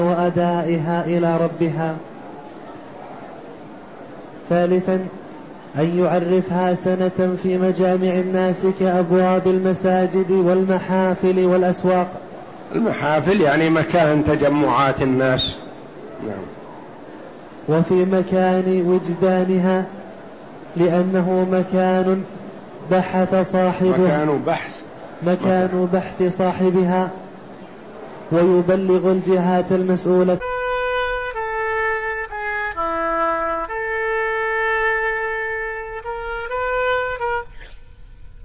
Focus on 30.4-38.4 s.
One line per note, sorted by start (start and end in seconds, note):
30.40 31.34 B4
31.34 32.27 A4
32.29 32.75 G#4
32.75 33.68 E4
33.68 36.02 A4
36.04 36.49 A#4
36.49 37.19 B4
37.19 37.42 A#4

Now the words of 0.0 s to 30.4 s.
وأدائها إلى ربها ثالثا أن يعرفها سنة في مجامع الناس كأبواب المساجد والمحافل والأسواق. المحافل يعني مكان تجمعات الناس. نعم. وفي مكان وجدانها لأنه مكان بحث صاحبها. مكان بحث. مكان بحث صاحبها. ويبلغ الجهات المسؤولة